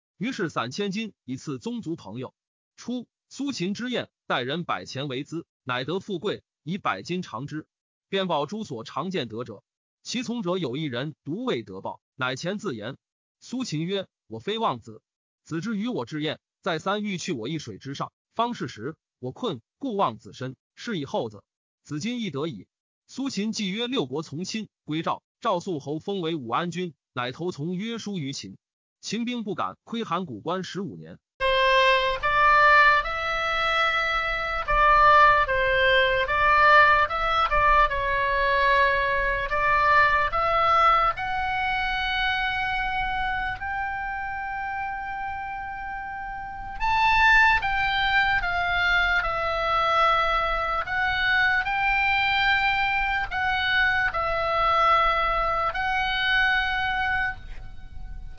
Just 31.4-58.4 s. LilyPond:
\new Staff \with { instrumentName = "oboe" } { \time 4/4 \tempo 4 = 74 c''4 d''4 e''2 | d''4 c''4 d''4 e''8 d''8 | cis''2 d''4 e''4 | fis''2. g''4~ |
g''2. a''4 | g''4 f''4 e''2 | fis''4 g''2 fis''4 | e''2 fis''2 | }